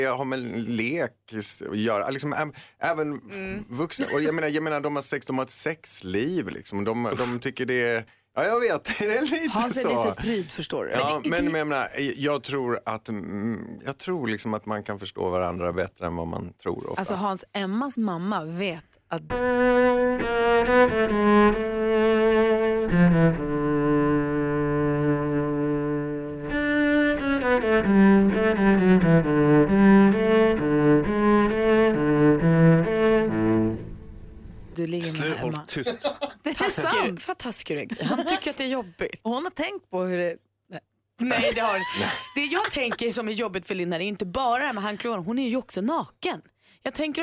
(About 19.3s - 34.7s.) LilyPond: \new Staff \with { instrumentName = "cello" } { \time 4/4 \tempo 4 = 133 b2 ais4 b8 a8 | gis4 a2. | f8 e8 d2.~ | d1 |
d'4. cis'8 b8 a8 g4 | a8 g8 fis8 e8 d4 g4 | a4 d4 gis4 a4 | d4 e4 a4 a,4 | }